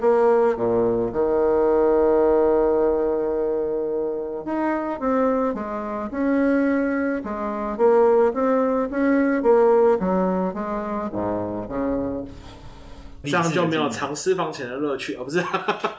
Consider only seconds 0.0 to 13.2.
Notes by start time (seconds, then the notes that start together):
0.00 A#3
0.56 A#2
1.12 D#3
4.44 D#4
4.99 C4
5.54 G#3
6.11 C#4
7.23 G#3
7.77 A#3
8.33 C4
8.90 C#4
9.42 A#3
9.99 F#3
10.54 G#3
11.12 G#2
11.68 C#3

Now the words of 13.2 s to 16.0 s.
就没有藏私房钱的乐趣哦，不是？